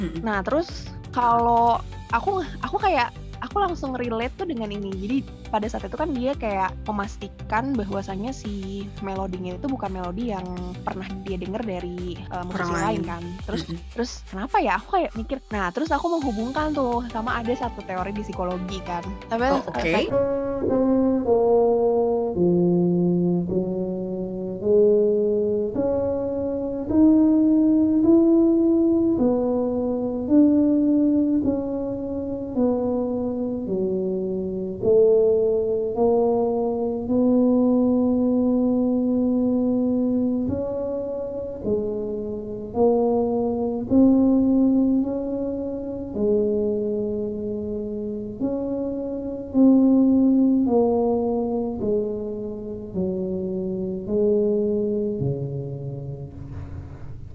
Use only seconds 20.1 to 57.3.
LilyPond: \new Staff \with { instrumentName = "tuba" } { \time 4/4 \tempo 4 = 53 cis'8 c'8 ais4 f4 fis4 | gis4 cis'4 dis'4 e'4 | b4 d'4 cis'4 b4 | fis4 a4 ais4 b4~ |
b2 cis'4 gis4 | ais4 c'4 cis'4 gis4~ | gis4 cis'4 c'4 ais4 | gis4 fis4 gis4 cis4 | }